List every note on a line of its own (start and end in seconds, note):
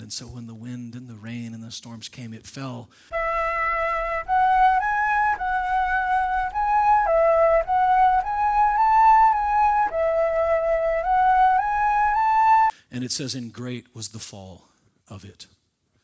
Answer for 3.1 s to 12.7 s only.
3.11 4.24 E5
4.26 4.79 F#5
4.79 5.36 G#5
5.37 6.51 F#5
6.52 7.06 G#5
7.06 7.63 E5
7.65 8.21 F#5
8.23 8.77 G#5
8.77 9.32 A5
9.32 9.89 G#5
9.90 11.03 E5
11.03 11.58 F#5
11.58 12.14 G#5
12.14 12.70 A5